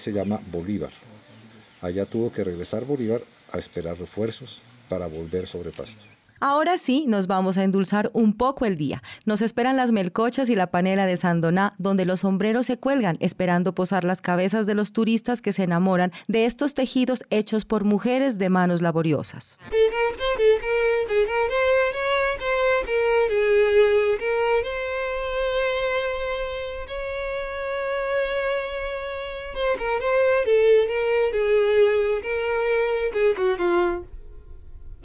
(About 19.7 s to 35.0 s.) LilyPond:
\new Staff \with { instrumentName = "violin" } { \time 4/4 \tempo 4 = 134 a'8 ais'8 c''8 a'8 ais'4 gis'8 ais'8 | c''4 cis''4 c''4 ais'4 | gis'2 ais'4 c''4~ | c''1 |
cis''1~ | cis''2 c''8 ais'8 c''4 | a'4 ais'4 gis'2 | ais'2 gis'8 fis'8 f'4 | }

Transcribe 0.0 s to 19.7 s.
se llama Bolívar. Allá tuvo que regresar Bolívar a esperar refuerzos para volver sobre pasto Ahora sí, nos vamos a endulzar un poco el día. Nos esperan las melcochas y la panela de Sandoná, donde los sombreros se cuelgan, esperando posar las cabezas de los turistas que se enamoran de estos tejidos hechos por mujeres de manos laboriosas.